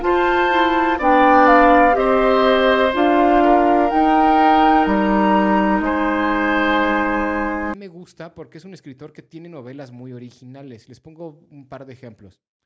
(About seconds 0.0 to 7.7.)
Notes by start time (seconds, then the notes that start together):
0.00 F4 C5 A5
0.49 E4
0.98 B3 D4 D5 G5
1.47 F5
1.92 C4 G4 D#5
1.98 C5
2.93 D4 F4 F5
3.44 A#4
3.89 D#4 G5
4.85 G3 A#5
5.80 G#3 C5 G#5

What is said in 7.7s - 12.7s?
me gusta porque es un escritor que tiene novelas muy originales. Les pongo un par de ejemplos.